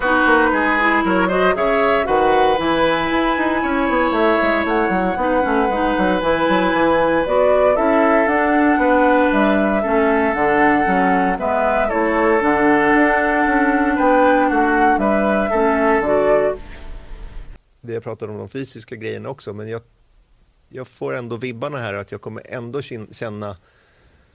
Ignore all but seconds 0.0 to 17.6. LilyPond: <<
  \new Staff \with { instrumentName = "flute" } { \time 4/4 \tempo 4 = 116 b'2 cis''8 dis''8 e''4 | fis''4 gis''2. | e''4 fis''2. | gis''2 d''4 e''4 |
fis''2 e''2 | fis''2 e''4 cis''4 | fis''2. g''4 | fis''4 e''2 d''4 | }
  \new Staff \with { instrumentName = "oboe" } { \time 4/4 fis'4 gis'4 ais'8 c''8 cis''4 | b'2. cis''4~ | cis''2 b'2~ | b'2. a'4~ |
a'4 b'2 a'4~ | a'2 b'4 a'4~ | a'2. b'4 | fis'4 b'4 a'2 | }
  \new Staff \with { instrumentName = "clarinet" } { \time 4/4 dis'4. e'4 fis'8 gis'4 | fis'4 e'2.~ | e'2 dis'8 cis'8 dis'4 | e'2 fis'4 e'4 |
d'2. cis'4 | d'4 cis'4 b4 e'4 | d'1~ | d'2 cis'4 fis'4 | }
  \new Staff \with { instrumentName = "bassoon" } { \time 4/4 b8 ais8 gis4 fis4 cis4 | dis4 e4 e'8 dis'8 cis'8 b8 | a8 gis8 a8 fis8 b8 a8 gis8 fis8 | e8 fis8 e4 b4 cis'4 |
d'4 b4 g4 a4 | d4 fis4 gis4 a4 | d4 d'4 cis'4 b4 | a4 g4 a4 d4 | }
>>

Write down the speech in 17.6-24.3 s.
vi har pratat om de fysiska grejerna också, men jag, jag får ändå vibbarna här att jag kommer ändå känna